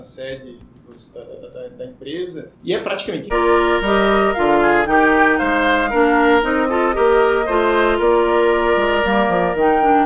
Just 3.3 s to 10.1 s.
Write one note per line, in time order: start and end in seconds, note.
3.30 3.78 A#3
3.30 3.83 F4
3.30 4.59 A#4
3.30 3.82 D5
3.81 4.33 G3
3.81 4.35 G4
3.81 4.33 D#5
4.33 4.87 D3
4.33 4.85 F4
4.33 4.85 F5
4.61 4.87 G#4
4.85 5.39 D#3
4.85 5.89 D#4
4.85 5.38 G4
4.85 5.38 G5
5.38 5.93 G#3
5.38 5.90 C5
5.38 6.42 F5
5.90 6.43 A#3
5.90 6.42 D4
5.90 6.68 A#4
6.42 6.95 C4
6.42 6.68 D#4
6.42 8.00 D#5
6.69 6.93 F4
6.69 6.95 A4
6.93 7.47 A#3
6.93 7.45 G4
6.93 7.46 A#4
7.46 7.99 A3
7.46 9.03 F4
7.46 7.98 C5
7.98 8.76 A#3
7.98 10.05 A#4
7.98 9.57 D5
8.76 9.02 G#3
9.03 9.28 G3
9.03 9.56 A#3
9.28 9.54 F3
9.54 10.05 D#3
9.54 9.81 D#4
9.54 10.05 G5
9.81 10.05 D4